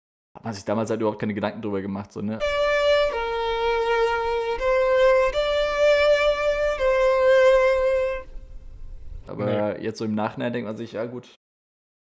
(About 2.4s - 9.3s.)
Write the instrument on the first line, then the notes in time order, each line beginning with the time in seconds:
violin
2.40 D5
3.12 A#4
4.59 C5
5.33 D5
6.77 C5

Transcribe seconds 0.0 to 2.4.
Hat man sich damals halt überhaupt keine Gedanken drüber gemacht, so, ne?